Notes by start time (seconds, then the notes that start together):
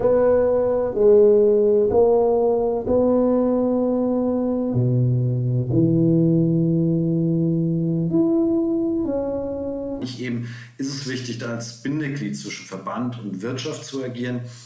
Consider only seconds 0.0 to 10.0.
0.00 B3
0.94 G#3
1.90 A#3
2.87 B3
4.74 B2
5.72 E3
8.10 E4
9.05 C#4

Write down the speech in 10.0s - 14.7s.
ich eben, ist es wichtig, als Bindeglied zwischen Verband und Wirtschaft zu agieren,